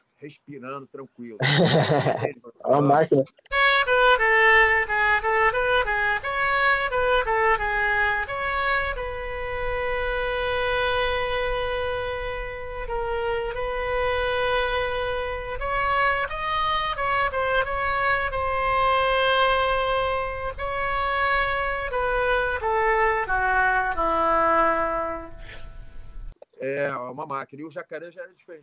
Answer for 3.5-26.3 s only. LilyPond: \new Staff \with { instrumentName = "oboe" } { \time 4/4 \tempo 4 = 88 cis''8 b'8 a'4 gis'8 a'8 b'8 gis'8 | cis''4 b'8 a'8 gis'4 cis''4 | b'1~ | b'4.~ b'16 ais'4 b'4~ b'16~ |
b'4.~ b'16 cis''4 dis''4 cis''16~ | cis''16 c''8 cis''4 c''2~ c''16~ | c''4 cis''2 b'4 | a'4 fis'4 e'2 | }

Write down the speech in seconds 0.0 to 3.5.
respirando tranquilo. é uma máquina.